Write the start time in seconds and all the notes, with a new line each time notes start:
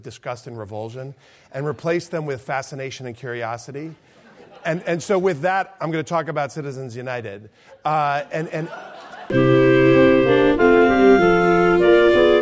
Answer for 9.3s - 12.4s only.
9.30 C3 E4 G4 C5
9.93 C4
10.25 A#3 D4
10.55 A3 C4 F4 F5
10.87 G3 G4
11.17 F3 F4 A4
11.79 A#3 A#4 D5
12.14 B3 G#4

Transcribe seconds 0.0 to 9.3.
disgust and revulsion and replace them with fascination and curiosity and, and so with that, I'm going to talk about Citizens United. Uh, and and